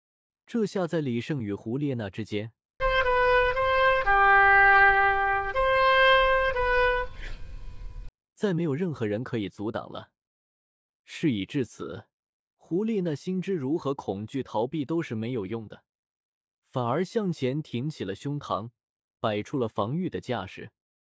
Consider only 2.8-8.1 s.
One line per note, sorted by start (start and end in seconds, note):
2.80 3.04 C5
3.04 3.54 B4
3.54 4.05 C5
4.05 5.54 G4
5.54 6.54 C5
6.54 7.04 B4